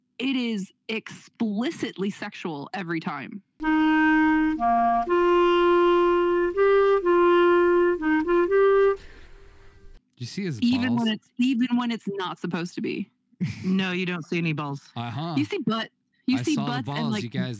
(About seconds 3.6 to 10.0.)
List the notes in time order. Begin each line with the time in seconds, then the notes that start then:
3.60 D#4
4.56 A#3
5.06 F4
6.53 G4
7.01 F4
7.97 D#4
8.24 F4
8.47 G4